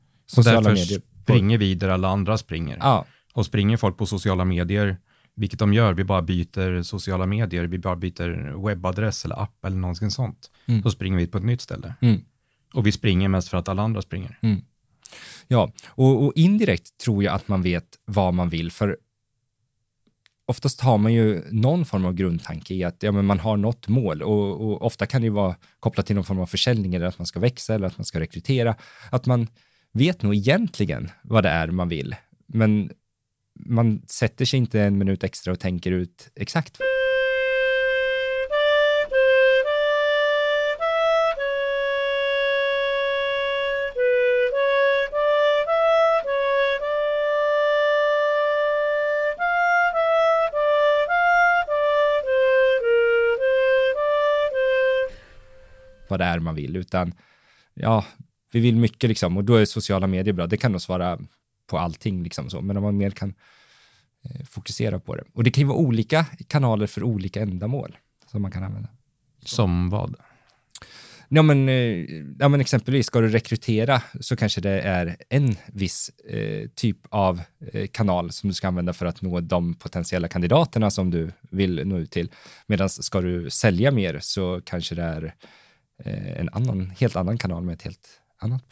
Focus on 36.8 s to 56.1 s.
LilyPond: \new Staff \with { instrumentName = "clarinet" } { \time 4/4 \tempo 4 = 105 c''2. d''4 | c''4 d''2 e''4 | cis''1~ | cis''8 b'4 cis''4 d''4 e''8~ |
e''8 cis''4 d''2~ d''8~ | d''2 f''4 e''4 | d''4 f''4 d''4 c''4 | ais'4 c''4 d''4 c''4 | }